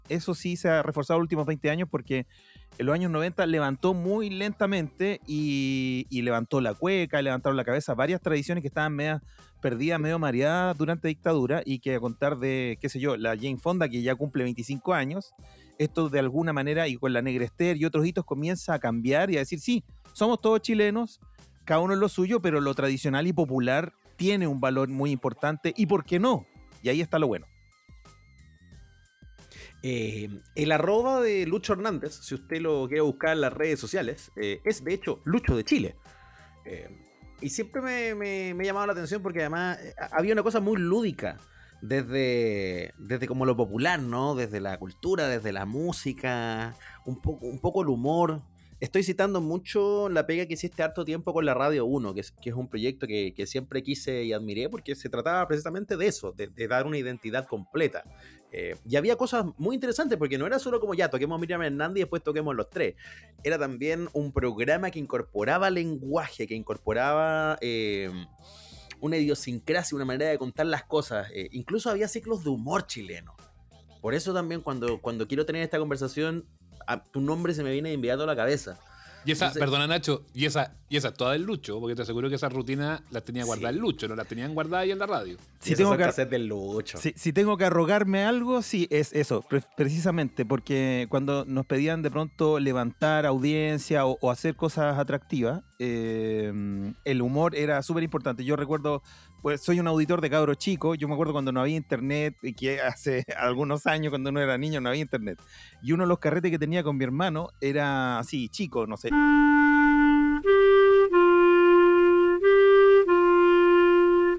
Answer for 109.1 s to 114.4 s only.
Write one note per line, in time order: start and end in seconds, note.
109.10 110.41 D4
110.43 111.09 G4
111.09 112.40 F4
112.40 113.05 G4
113.05 114.37 F4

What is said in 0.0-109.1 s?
Eso sí se ha reforzado los últimos 20 años porque en los años 90 levantó muy lentamente y, y levantó la cueca, levantaron la cabeza varias tradiciones que estaban medio perdidas, medio mareadas durante la dictadura y que a contar de, qué sé yo, la Jane Fonda que ya cumple 25 años, esto de alguna manera y con la Negrester y otros hitos comienza a cambiar y a decir, sí, somos todos chilenos, cada uno es lo suyo, pero lo tradicional y popular tiene un valor muy importante y por qué no. Y ahí está lo bueno. Eh, el arroba de Lucho Hernández, si usted lo quiere buscar en las redes sociales, eh, es de hecho Lucho de Chile. Eh, y siempre me, me, me, ha llamado la atención porque además había una cosa muy lúdica desde, desde como lo popular, ¿no? Desde la cultura, desde la música, un poco, un poco el humor. Estoy citando mucho la pega que hiciste harto tiempo con la Radio 1, que es, un proyecto que, siempre quise y admiré porque se trataba precisamente de eso, de, dar una identidad completa. Eh, y había cosas muy interesantes porque no era solo como ya toquemos Miriam Hernández y después toquemos los tres. Era también un programa que incorporaba lenguaje, que incorporaba eh, una idiosincrasia, una manera de contar las cosas. Eh, incluso había ciclos de humor chileno. Por eso también cuando, cuando quiero tener esta conversación, a, tu nombre se me viene de inmediato a la cabeza. Y esa, Entonces, perdona Nacho, y esa, y esa toda del Lucho, porque te aseguro que esa rutina la tenía guardada sí. el Lucho, no la tenían guardada ahí en la radio. Si tengo que hacer del Lucho. Si, si, tengo que arrogarme algo, sí, es eso, pre precisamente, porque cuando nos pedían de pronto levantar audiencia o, o hacer cosas atractivas, eh, el humor era súper importante. Yo recuerdo, pues soy un auditor de cabro chico, yo me acuerdo cuando no había internet, y que hace algunos años cuando no era niño no había internet. Y uno de los carretes que tenía con mi hermano era así, chico, no sé,